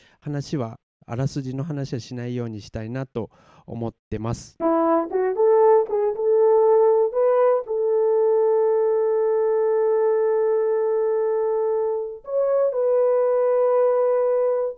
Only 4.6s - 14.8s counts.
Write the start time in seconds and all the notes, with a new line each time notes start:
4.60 E4
5.10 F#4
5.35 A4
5.89 G#4
6.15 A4
7.12 B4
7.66 A4
12.24 C#5
12.72 B4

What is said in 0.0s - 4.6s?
話は、あらすじの話はしないようにしたいなと思ってます。